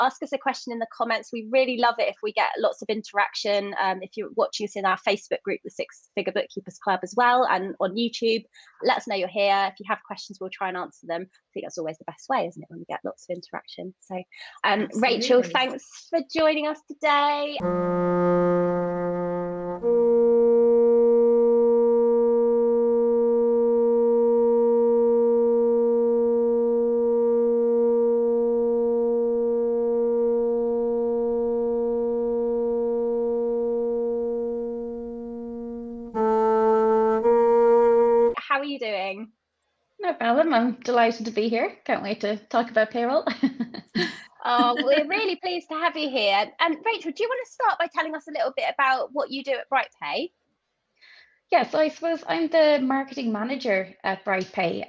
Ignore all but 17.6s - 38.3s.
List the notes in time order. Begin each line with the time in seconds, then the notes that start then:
17.60 F3
19.80 A#3
36.14 A3
37.21 A#3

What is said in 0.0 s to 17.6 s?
Ask us a question in the comments. We really love it if we get lots of interaction. Um, if you're watching us in our Facebook group, the Six Figure Bookkeepers Club, as well, and on YouTube, let us know you're here. If you have questions, we'll try and answer them. I think that's always the best way, isn't it, when we get lots of interaction? So, um, Rachel, thanks thanks for joining us today.